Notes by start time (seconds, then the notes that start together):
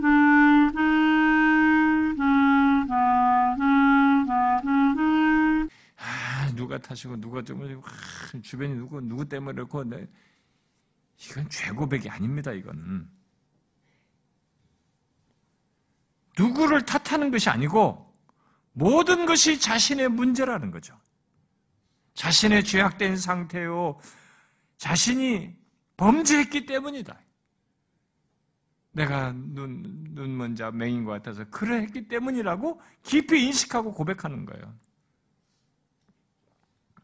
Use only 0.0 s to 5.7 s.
0.00 D4
0.73 D#4
2.15 C#4
2.86 B3
3.56 C#4
4.25 B3
4.62 C#4
4.94 D#4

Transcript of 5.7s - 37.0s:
아, 누가 탓이고, 누가 때문에, 아, 주변이 누구, 누구 때문에 그렇고, 네. 이건 죄 고백이 아닙니다, 이건. 누구를 탓하는 것이 아니고, 모든 것이 자신의 문제라는 거죠. 자신의 죄악된 상태요, 자신이 범죄했기 때문이다. 내가 눈, 눈 먼저 맹인 것 같아서 그랬기 때문이라고 깊이 인식하고 고백하는 거예요.